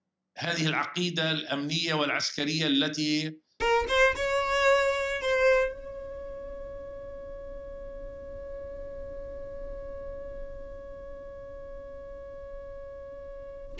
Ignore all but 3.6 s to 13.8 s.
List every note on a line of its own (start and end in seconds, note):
3.60 3.85 A#4
3.88 4.15 C5
4.15 5.21 C#5
5.21 5.73 C5
5.73 13.77 C#5